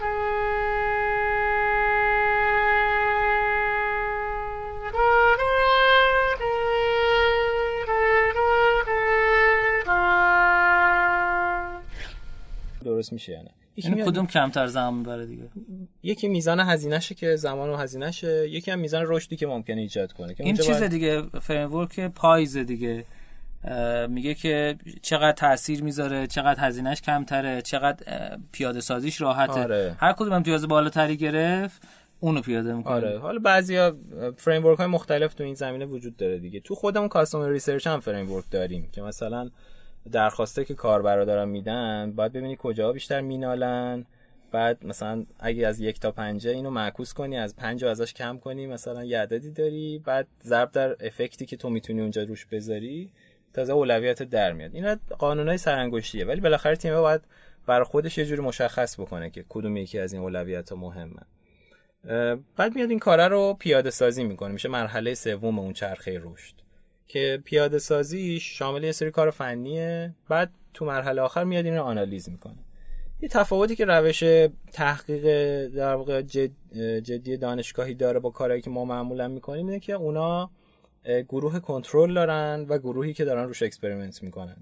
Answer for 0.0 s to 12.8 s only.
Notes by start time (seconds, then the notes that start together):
0.00 G#4
4.93 A#4
5.37 C5
6.39 A#4
7.86 A4
8.34 A#4
8.86 A4
9.85 F4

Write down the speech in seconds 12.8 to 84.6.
درست میشه یا نه. یکی یعنی کدوم کمتر زمان می‌بره دیگه؟ یکی میزان هزینهشه که زمان و هزینهشه یکی هم میزان رشدی که ممکنه ایجاد کنه این چیز باید... دیگه فریم پایز دیگه. میگه که چقدر تاثیر می‌ذاره چقدر هزینهش کمتره چقدر پیاده سازیش راحته. آره. هر کدوم امتیاز بالاتری گرفت اونو پیاده می‌کنه آره حالا بعضیا framework های مختلف تو این زمینه وجود داره دیگه. تو خودمون customer research هم framework داریم که مثلا درخواسته که کاربرا دارن میدن باید ببینی کجا بیشتر مینالن. بعد مثلا اگه از یک تا پنجه اینو معکوس کنی از پنج ازش کم کنی مثلا یه عددی داری. بعد ضرب در افکتی که تو می‌تونی اونجا روش بذاری تازه اولویت در میاد. اینا قانونای سرانگشتیه. ولی بالاخره تیم باید برای خودش یه جوری مشخص بکنه که کدوم یکی از این اولویت ها مهمه. بعد میاد این کاره رو پیاده سازی می‌کنه. میشه مرحله سوم اون چرخه رشد. که پیاده سازی شامل یه سری کار فنیه. بعد تو مرحله آخر میاد این رو analyze می‌کنه. یه تفاوتی که روش تحقیق در واقع جد، جدی دانشگاهی داره با کارهایی که ما معمولا می‌کنیم اینه که اونا گروه کنترل دارن و گروهی که دارن روش experiment می‌کنن.